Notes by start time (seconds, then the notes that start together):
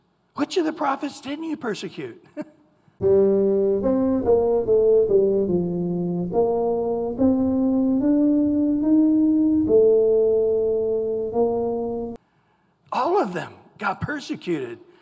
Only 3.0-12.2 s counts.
3.00 G3
3.82 C4
4.24 A#3
4.66 A3
5.08 G3
5.47 F3
6.33 A#3
7.17 C4
8.00 D4
8.82 D#4
9.67 A3
11.32 A#3